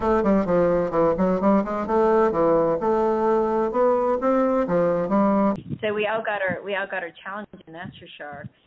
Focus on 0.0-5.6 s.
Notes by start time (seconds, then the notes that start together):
0.00 A3
0.23 G3
0.45 F3
0.90 E3
1.17 F#3
1.41 G3
1.64 G#3
1.86 A3
2.31 E3
2.80 A3
3.71 B3
4.20 C4
4.67 F3
5.08 G3